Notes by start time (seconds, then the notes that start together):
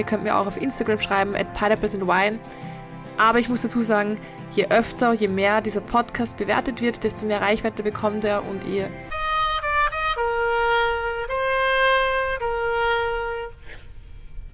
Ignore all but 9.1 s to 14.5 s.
9.10 D#5
9.62 D5
9.91 D#5
10.16 A#4
11.28 C5
12.40 A#4